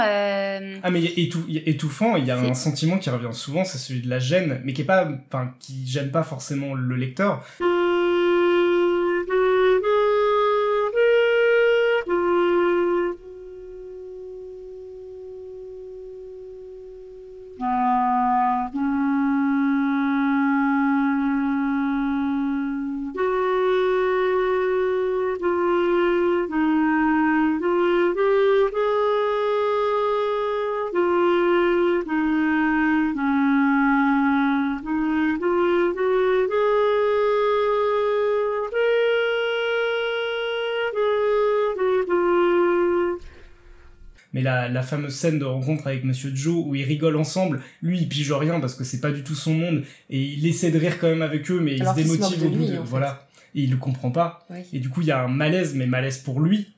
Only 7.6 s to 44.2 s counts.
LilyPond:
\new Staff \with { instrumentName = "clarinet" } { \time 4/4 \tempo 4 = 54 f'4. fis'8 gis'4 ais'4 | f'4 fis'2.~ | fis'4 b4 cis'2~ | cis'2 fis'2 |
f'4 dis'4 f'8 g'8 gis'4~ | gis'4 f'4 dis'4 cis'4~ | cis'8 dis'8 f'8 fis'8 gis'2 | ais'2 gis'8. fis'16 f'4 | }